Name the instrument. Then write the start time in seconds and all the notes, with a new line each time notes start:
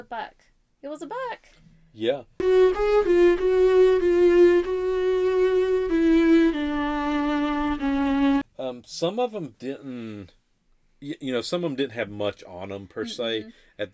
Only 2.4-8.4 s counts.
viola
2.40 F#4
2.74 G#4
3.05 F4
3.38 F#4
4.00 F4
4.64 F#4
5.89 E4
6.52 D4
7.79 C#4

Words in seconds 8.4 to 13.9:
Um, some of them didn't. You know, some of them didn't have much on them per se at